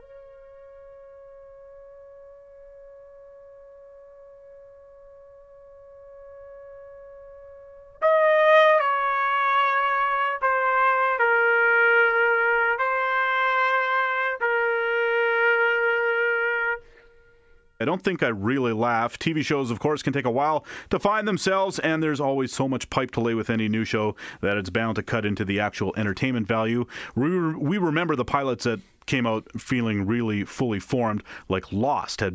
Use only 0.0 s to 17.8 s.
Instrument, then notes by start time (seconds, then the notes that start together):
trumpet
0.00 C#5
8.01 D#5
8.79 C#5
10.41 C5
11.18 A#4
12.78 C5
14.40 A#4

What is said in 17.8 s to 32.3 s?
I don't think I really laughed. TV shows, of course, can take a while to find themselves, and there's always so much pipe to lay with any new show that it's bound to cut into the actual entertainment value. We, we remember the pilots that came out feeling really fully formed, like Lost had